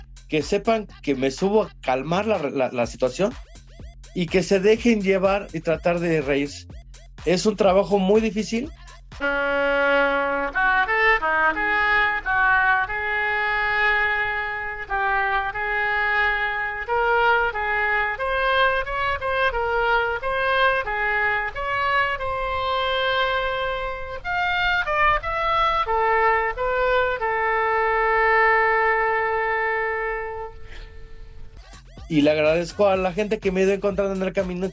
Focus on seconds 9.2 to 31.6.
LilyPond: \new Staff \with { instrumentName = "oboe" } { \time 4/4 \tempo 4 = 90 cis'2 fis'8 a'8 dis'8 gis'8~ | gis'8 fis'4 gis'2~ gis'8~ | gis'8 g'4 gis'2 ais'8~ | ais'8 gis'4 c''4 cis''8 c''8 ais'8~ |
ais'8 c''4 gis'4 cis''4 c''8~ | c''2~ c''8 f''4 d''8 | e''4 a'4 b'4 a'4~ | a'1 | }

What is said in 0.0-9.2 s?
que sepan que me subo a calmar la, la- situación y que se dejen llevar y tratar de reír. Es un trabajo muy difícil